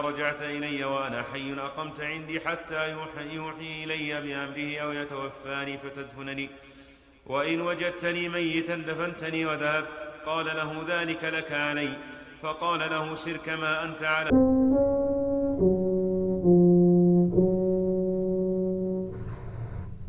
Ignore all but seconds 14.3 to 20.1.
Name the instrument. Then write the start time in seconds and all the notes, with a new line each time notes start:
tuba
14.30 C4
14.71 C#4
15.59 F#3
16.43 F3
17.34 F#3